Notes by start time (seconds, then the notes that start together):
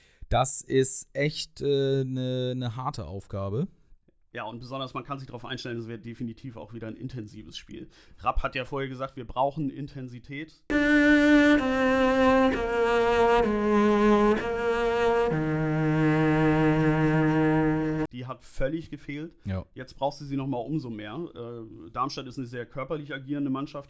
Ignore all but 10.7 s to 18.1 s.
10.70 D4
11.59 C4
12.54 A#3
13.43 G#3
14.40 A#3
15.30 D#3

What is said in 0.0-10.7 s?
das ist echt eine äh, ne, ne harte Aufgabe. Ja, und besonders, man kann sich darauf einstellen, es wird definitiv auch wieder ein intensives Spiel. Rapp hat ja vorher gesagt, wir brauchen Intensität.